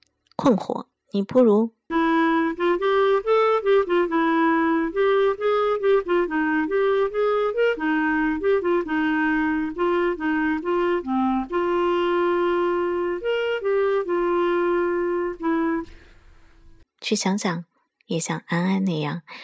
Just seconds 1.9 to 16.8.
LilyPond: \new Staff \with { instrumentName = "clarinet" } { \time 4/4 \tempo 4 = 138 e'4. f'8 g'4 a'4 | g'8 f'8 e'2 g'4 | gis'4 g'8 f'8 dis'4 g'4 | gis'4 ais'8 dis'4. g'8 f'8 |
dis'2 f'4 dis'4 | f'4 c'4 f'2~ | f'2 ais'4 g'4 | f'2. e'4 | }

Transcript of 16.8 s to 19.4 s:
去想想，也像安安那样，